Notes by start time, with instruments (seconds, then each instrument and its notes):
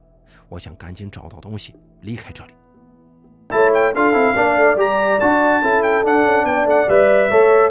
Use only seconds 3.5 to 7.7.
3.50 tuba A3, trombone E4, horn C#5, trumpet A5
3.73 trumpet G5
3.93 tuba D4, trombone F4, horn A4, trumpet F5
4.13 tuba C4, trombone E4
4.35 tuba A#3, trombone D4, horn D5
4.56 tuba A3
4.75 tuba G3, trombone G4, trumpet A#5
5.19 tuba D4, trombone F#4, trumpet A5
5.61 tuba C#4, trombone E4, horn A4
5.82 trumpet G5
6.03 trombone D4, tuba D4, trumpet F#5
6.24 tuba C#4
6.44 tuba B3, horn D5, trumpet G5
6.65 tuba A3, trumpet F#5
6.88 tuba G3, trombone B4, trumpet E5
7.30 tuba A3, trombone A4, horn C#5